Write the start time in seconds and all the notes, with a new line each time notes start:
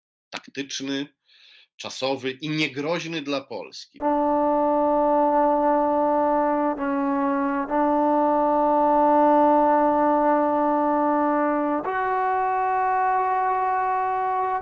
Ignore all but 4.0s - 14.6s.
4.00 D4
6.77 C#4
7.68 D4
11.85 F#4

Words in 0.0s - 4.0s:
taktyczny, czasowy i niegroźny dla Polski.